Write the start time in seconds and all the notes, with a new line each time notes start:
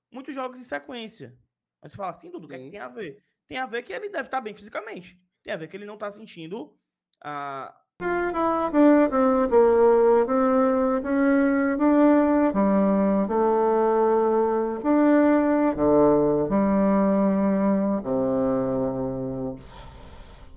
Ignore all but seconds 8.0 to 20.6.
8.00 F4
8.32 E4
8.71 D4
9.10 C4
9.50 A#3
10.26 C4
11.02 C#4
11.78 D4
12.53 G3
13.28 A3
14.83 D4
15.75 D3
16.49 G3
18.03 C3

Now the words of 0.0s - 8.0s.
muitos jogos em sequência. Mas você fala assim, Dudu, o que, é que tem a ver? Tem a ver que ele deve estar bem fisicamente. Tem a ver que ele não está sentindo ah,